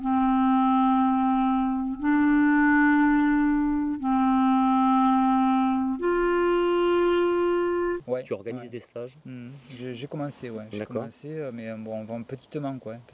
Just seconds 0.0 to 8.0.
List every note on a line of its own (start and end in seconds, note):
0.00 1.99 C4
1.99 3.99 D4
3.99 5.99 C4
5.99 7.99 F4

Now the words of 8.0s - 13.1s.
Ouais, Tu organises ouais. des stages? Hmm, j'ai commencé, ouais. J'ai commencé, euh, mais bon, bon, petitement, quoi.